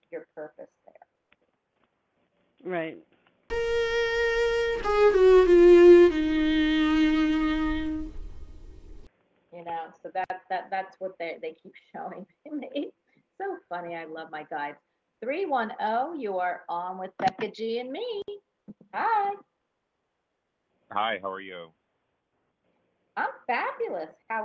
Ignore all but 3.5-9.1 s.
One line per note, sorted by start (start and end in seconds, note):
3.50 4.80 A#4
4.83 5.14 G#4
5.14 5.46 F#4
5.46 6.10 F4
6.10 8.05 D#4